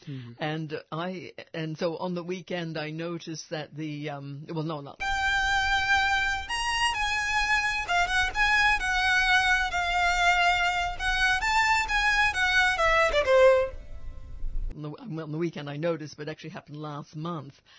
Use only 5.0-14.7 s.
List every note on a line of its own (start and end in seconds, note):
5.00 6.48 G5
6.48 6.94 A#5
6.94 7.85 G#5
7.88 8.07 F5
8.07 8.30 F#5
8.34 8.79 G#5
8.79 9.70 F#5
9.70 10.96 F5
10.99 11.40 F#5
11.40 11.86 A5
11.88 12.33 G#5
12.33 12.77 F#5
12.77 13.11 E5
13.12 13.24 D5
13.25 13.70 C5